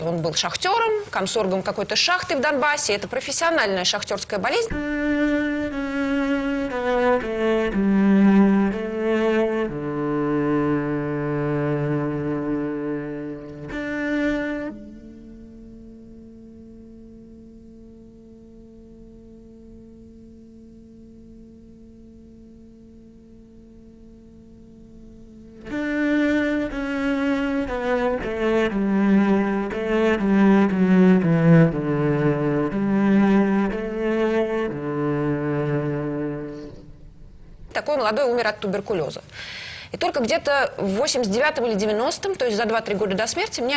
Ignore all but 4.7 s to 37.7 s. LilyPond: \new Staff \with { instrumentName = "cello" } { \time 4/4 \tempo 4 = 60 d'4 cis'4 b8 a8 g4 | a4 d2.~ | d4 d'4 a2~ | a1~ |
a1~ | a4 d'4 cis'4 b8 a8 | g4 a8 g8 fis8 e8 d4 | g4 a4 d2 | }